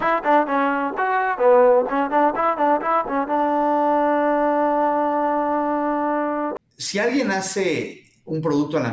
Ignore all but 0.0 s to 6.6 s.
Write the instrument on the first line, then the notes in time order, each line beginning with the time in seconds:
trombone
0.00 E4
0.23 D4
0.46 C#4
0.97 F#4
1.38 B3
1.89 C#4
2.10 D4
2.35 E4
2.57 D4
2.81 E4
3.07 C#4
3.27 D4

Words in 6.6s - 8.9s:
si alguien hace un producto a la